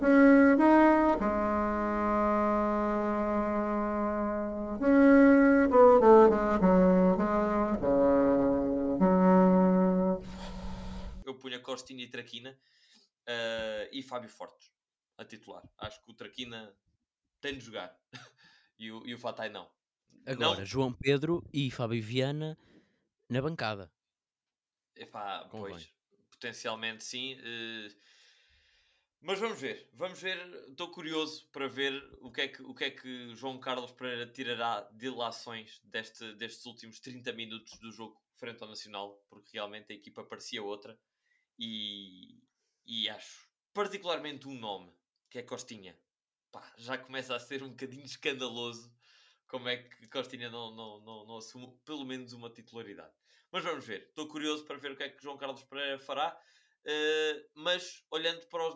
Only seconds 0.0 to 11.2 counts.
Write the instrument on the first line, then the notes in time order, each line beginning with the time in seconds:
bassoon
0.00 C#4
0.57 D#4
1.19 G#3
4.79 C#4
5.70 B3
5.99 A3
6.29 G#3
6.60 F#3
7.16 G#3
7.81 C#3
8.99 F#3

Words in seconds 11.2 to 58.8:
eu punha Costinha e Traquina. Uh, e Fábio Fortes a titular. Acho que o Traquina tem de jogar e, o, e o Fatai não. Agora, Não. João Pedro e Fábio Viana na bancada. Epá, Convém. pois, potencialmente sim. eh, mas vamos ver, vamos ver. Estou curioso para ver o que, é que, o que é que João Carlos Pereira tirará de lações deste, destes últimos 30 minutos do jogo frente ao Nacional, porque realmente a equipa parecia outra e, e acho particularmente um nome que é Costinha. Pá, já começa a ser um bocadinho escandaloso como é que Costinha não, não, não, não assume pelo menos uma titularidade. Mas vamos ver. Estou curioso para ver o que é que João Carlos Pereira fará. Uh, mas olhando para os